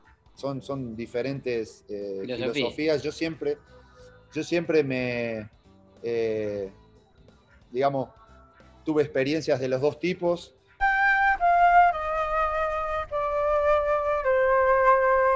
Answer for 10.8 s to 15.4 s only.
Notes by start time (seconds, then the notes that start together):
10.80 G5
11.39 F5
11.92 D#5
13.10 D5
14.24 C5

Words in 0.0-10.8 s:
son, son diferentes filosofías. Yo siempre, yo siempre me, digamos, tuve experiencias de los dos tipos.